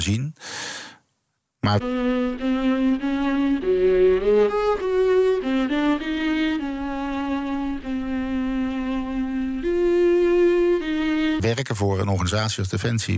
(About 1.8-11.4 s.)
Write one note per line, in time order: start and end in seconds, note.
1.80 2.37 B3
2.39 2.99 C4
3.00 3.60 C#4
3.62 4.21 F#3
4.21 4.48 G#3
4.48 4.78 G#4
4.80 5.40 F#4
5.42 5.69 C4
5.69 5.99 D4
6.00 6.59 D#4
6.59 7.79 C#4
7.83 9.63 C4
9.63 10.80 F4
10.80 11.40 D#4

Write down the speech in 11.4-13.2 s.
werken voor een organisatie als Defensie,